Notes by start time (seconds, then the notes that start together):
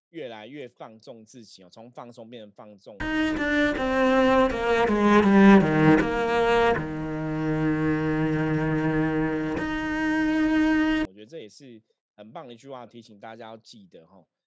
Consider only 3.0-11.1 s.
3.00 D#4
3.37 D4
3.77 C4
4.50 A#3
4.88 G#3
5.23 G3
5.61 D#3
6.00 A#3
6.76 D#3
9.57 D#4